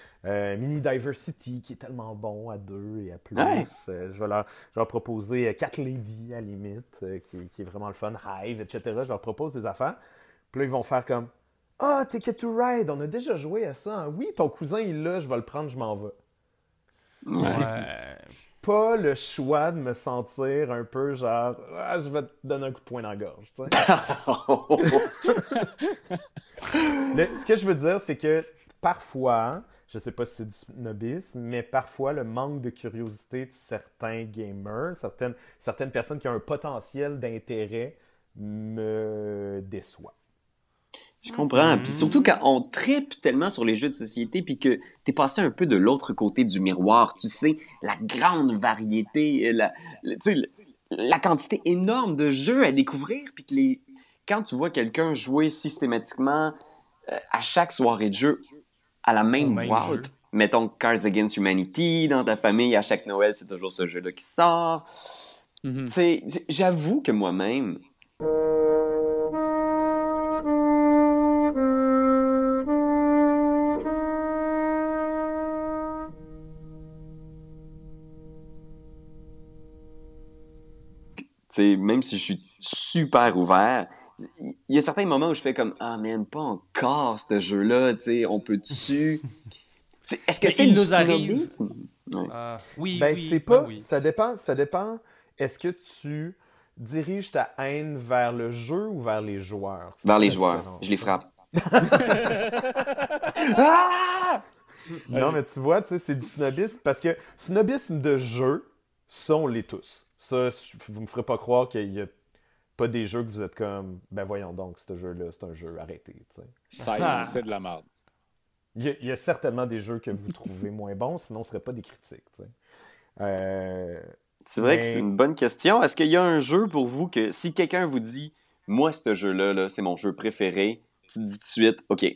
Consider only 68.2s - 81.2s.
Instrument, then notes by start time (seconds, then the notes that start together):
bassoon
68.20 D#3
69.30 D#4
70.42 D4
71.52 C4
72.65 D4
73.83 D#4
76.08 D#3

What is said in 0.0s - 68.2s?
Mini Diversity, qui est tellement bon à deux et à plus, Ouais. je, vais leur, je vais leur proposer Cat Lady, à la limite, qui, qui est vraiment le fun, Hive, etc. Je leur propose des affaires, puis là ils vont faire comme ah, Ticket to Ride, on a déjà joué à ça. hein. Oui, ton cousin, il l'a, je vais le prendre, je m'en vais. Ouais. Pas le choix de me sentir un peu genre, ah, je vais te donner un coup de poing dans la gorge. tu sais. Le- ce que je veux dire, c'est que parfois, je sais pas si c'est du snobisme, mais parfois le manque de curiosité de certains gamers, certaines, certaines personnes qui ont un potentiel d'intérêt me déçoit. Je comprends. Puis surtout quand on tripe tellement sur les jeux de société, puis que t'es passé un peu de l'autre côté du miroir, tu sais, la grande variété, la, la- la- la quantité énorme de jeux à découvrir, puis que les, quand tu vois quelqu'un jouer systématiquement euh, à chaque soirée de jeu à la même boîte, mettons Cards Against Humanity, dans ta famille, à chaque Noël, c'est toujours ce jeu-là qui sort. Tu sais, j- j'avoue que moi-même,